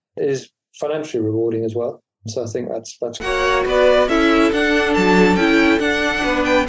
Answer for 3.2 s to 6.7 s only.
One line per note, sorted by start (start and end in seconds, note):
3.20 3.65 A#3
3.20 4.09 F#4
3.20 3.65 C#5
3.20 3.63 F#5
3.65 4.08 B3
3.65 4.08 B4
3.65 4.08 D5
4.08 4.51 C#4
4.08 4.52 E4
4.08 6.23 A4
4.08 4.52 E5
4.52 4.95 D4
4.52 5.38 D4
4.52 4.94 F#5
4.94 5.36 F#3
4.94 5.36 A5
5.36 5.79 C#4
5.36 5.79 E4
5.36 5.79 G5
5.79 6.22 D4
5.79 6.66 D4
5.79 6.43 F#5
6.23 6.67 B3
6.23 6.66 B4
6.44 6.66 G5